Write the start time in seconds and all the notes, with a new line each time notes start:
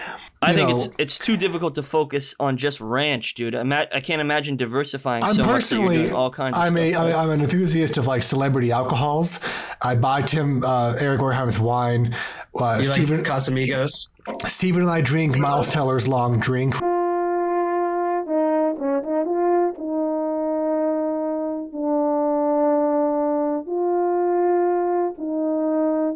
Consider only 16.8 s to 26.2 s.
16.80 F4
18.26 D#4
18.78 C#4
19.03 D#4
19.25 F4
19.78 D#4
21.72 D4
23.66 F4
25.17 D#4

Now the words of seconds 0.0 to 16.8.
I think know, it's it's too difficult to focus on just ranch, dude. Ima- I can't imagine diversifying I'm so personally, much all kinds. Of I'm stuff, a I'm an enthusiast of like celebrity alcohols. I buy Tim uh, Eric Wareheim's wine. Uh, you Stephen like Casamigos. Stephen and I drink Miles Teller's long drink.